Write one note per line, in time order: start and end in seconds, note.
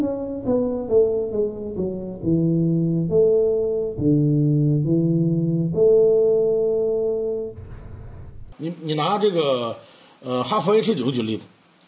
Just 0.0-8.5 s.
0.00 0.44 C#4
0.45 0.88 B3
0.88 1.31 A3
1.31 1.75 G#3
1.76 2.20 F#3
2.23 3.09 E3
3.09 3.97 A3
3.97 4.84 D3
4.84 5.72 E3
5.74 7.50 A3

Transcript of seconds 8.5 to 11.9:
你你拿这个 呃哈弗 H 九举例子，